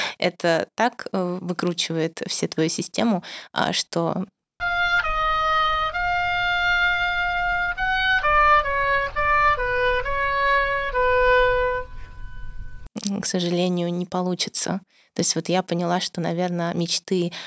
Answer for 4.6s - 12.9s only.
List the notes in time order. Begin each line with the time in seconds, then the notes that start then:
4.60 F5
5.03 D#5
5.93 F5
7.77 F#5
8.22 D5
8.63 C#5
9.15 D5
9.57 B4
10.04 C#5
10.93 B4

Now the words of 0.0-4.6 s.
Это так э, выкручивает все твою систему, а, что,